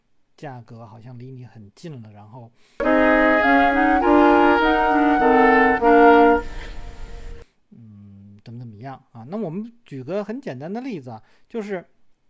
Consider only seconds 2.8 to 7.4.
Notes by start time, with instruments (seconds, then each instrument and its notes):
2.80 bassoon C4, clarinet D#4, oboe G#4, flute D#5
3.41 clarinet C#4, bassoon C#4, flute F5
3.71 clarinet D#4, flute F#5
4.00 bassoon D4, clarinet F4, oboe A#4, flute G#5
4.59 bassoon D#4, clarinet D#4, flute F#5
4.89 clarinet D4
5.18 bassoon D#3, clarinet C4, oboe A4
5.79 bassoon A#3, clarinet D4, oboe A#4, flute F5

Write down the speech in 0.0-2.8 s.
价格好像离你很近了，然后，